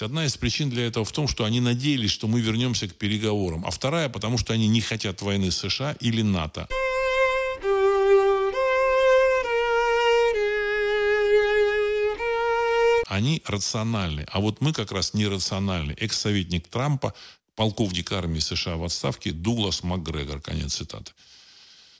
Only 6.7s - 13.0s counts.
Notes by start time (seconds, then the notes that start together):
6.70 C5
7.62 G4
8.52 C5
9.43 A#4
10.33 G#4
12.18 A#4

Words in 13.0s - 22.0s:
Они рациональны. А вот мы как раз нерациональны. Экс-советник Трампа, полковник армии США в отставке Дуглас МакГрегор. Конец цитаты.